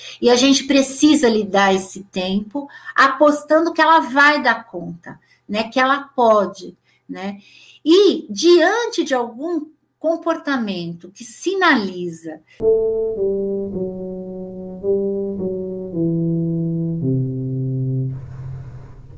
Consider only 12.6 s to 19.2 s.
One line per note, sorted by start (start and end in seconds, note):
12.60 13.16 A3
13.16 13.72 G3
13.74 14.82 F#3
14.82 15.37 G3
15.38 15.92 F#3
15.92 17.01 E3
17.01 18.12 C3